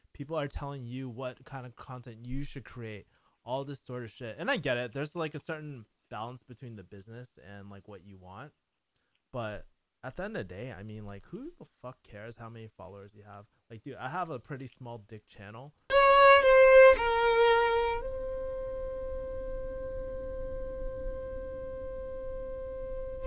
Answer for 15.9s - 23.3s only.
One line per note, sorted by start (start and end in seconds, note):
15.90 16.42 C#5
16.42 16.95 C5
16.97 18.01 A#4
18.01 23.27 C5